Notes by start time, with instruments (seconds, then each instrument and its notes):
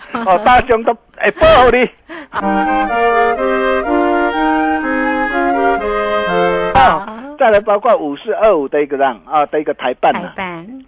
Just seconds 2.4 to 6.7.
2.40 bassoon G3, clarinet D#4, oboe A#4, flute G5
2.64 bassoon G#3, oboe C5
2.86 bassoon A#3, clarinet A#4, oboe D5, flute F5
3.11 clarinet G#4
3.35 bassoon C4, clarinet G4, oboe C5, flute D#5
3.83 bassoon D4, clarinet F4, oboe A#4, flute F5
4.31 clarinet D#4, bassoon D#4, flute G5
4.81 bassoon C4, oboe G#4, flute G#5
5.28 bassoon C#4, clarinet F4, flute F5
5.53 clarinet G4, oboe A#4
5.76 bassoon G#3, clarinet G#4, oboe C5, flute D#5
6.25 bassoon F3, clarinet A4, flute F5
6.50 flute D#5